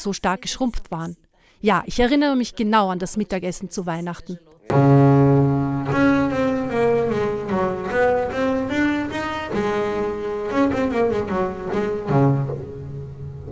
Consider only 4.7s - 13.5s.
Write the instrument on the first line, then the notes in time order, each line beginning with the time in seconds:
double bass
4.70 C#3
5.92 C#4
6.30 C4
6.70 A#3
7.10 G#3
7.49 F#3
7.90 B3
8.31 C4
8.69 D4
9.11 D#4
9.53 G#3
10.51 C#4
10.73 C4
10.91 A#3
11.11 G#3
11.29 F#3
11.72 G#3
12.09 C#3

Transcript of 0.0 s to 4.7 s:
so stark geschrumpft waren. Ja, ich erinnere mich genau an das Mittagessen zu Weihnachten.